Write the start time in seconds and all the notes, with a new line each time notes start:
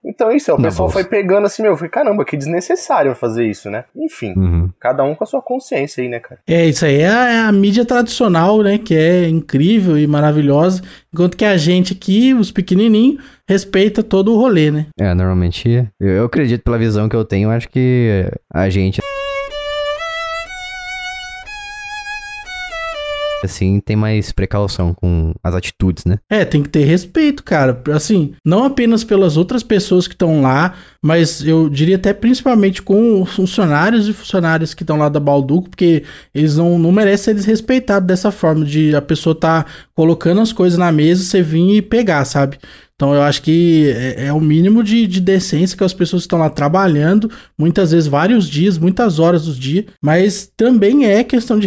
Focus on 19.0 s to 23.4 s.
19.00 C#5
19.50 D5
19.97 E5
20.46 F#5
21.46 G#5
22.46 F#5
22.70 E5
22.94 D5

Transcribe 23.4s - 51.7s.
assim, tem mais precaução com as atitudes, né? É, tem que ter respeito, cara. Assim, não apenas pelas outras pessoas que estão lá, mas eu diria até principalmente com os funcionários e funcionárias que estão lá da Balduco, porque eles não, não merecem ser desrespeitados dessa forma, de a pessoa tá colocando as coisas na mesa, você vir e pegar, sabe? Então eu acho que é, é o mínimo de, de decência que as pessoas estão lá trabalhando, muitas vezes vários dias, muitas horas do dia, mas também é questão de